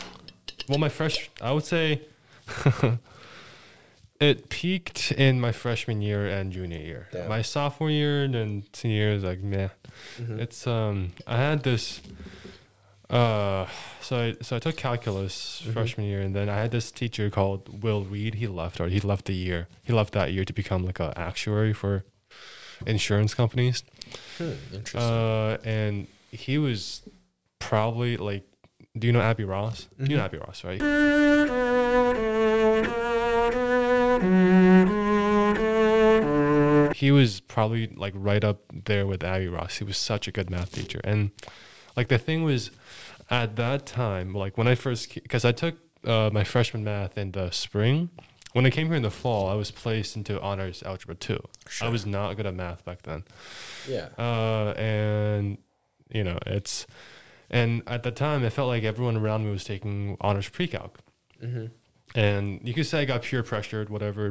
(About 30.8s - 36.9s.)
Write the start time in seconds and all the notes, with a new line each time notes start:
30.80 D4
31.47 B3
32.15 A3
32.85 A#3
33.52 B3
34.21 F#3
34.87 G#3
35.57 A3
36.22 D3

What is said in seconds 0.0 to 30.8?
Well, my fresh, I would say, it peaked in my freshman year and junior year. Yeah. My sophomore year and then senior year is like meh. Mhm. It's um. I had this. Uh. So I so I took calculus Mhm. freshman year, and then I had this teacher called Will Reed. He left, or he left the year. He left that year to become like a actuary for insurance companies. Hmm, interesting Uh, and he was probably like, do you know Abby Ross? You know Mhm. Abby Ross, right?